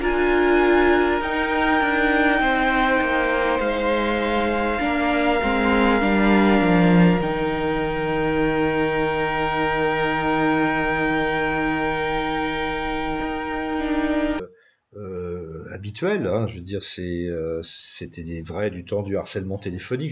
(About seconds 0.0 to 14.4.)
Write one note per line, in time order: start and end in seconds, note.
0.00 1.20 D4
0.00 1.20 F4
0.00 2.40 A#4
0.00 1.22 G#5
1.20 1.80 D#4
1.20 4.79 D#4
1.20 3.59 G5
1.80 2.40 D4
2.40 3.00 C4
2.40 4.80 C5
3.00 3.59 A#3
3.59 4.79 G#3
3.59 7.19 F5
4.79 5.40 A#3
4.79 5.39 D4
4.79 14.39 A#4
5.42 6.01 G#3
5.42 6.00 C4
6.00 6.60 G3
6.00 7.20 D4
6.60 7.19 F3
7.19 13.19 D#3
7.19 13.78 D#4
7.19 14.39 G5
13.20 14.39 D#4
13.78 14.38 D4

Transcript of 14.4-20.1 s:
euh, habituel. Hein, je veux dire, euh, c'était des vrais du temps du harcèlement téléphonique.